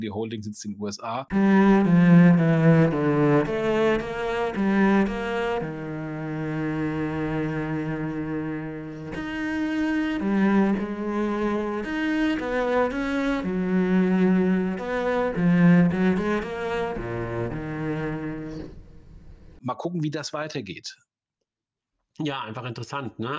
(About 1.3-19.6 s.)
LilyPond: \new Staff \with { instrumentName = "cello" } { \time 4/4 \tempo 4 = 111 g4 f4 e4 d4 | a4 ais4 g4 ais4 | dis1~ | dis2~ dis8 dis'4.~ |
dis'8 g4 gis2 dis'8~ | dis'8 b4 cis'4 fis4.~ | fis4 b4 f4 fis8 gis8 | ais4 ais,4 dis2 | }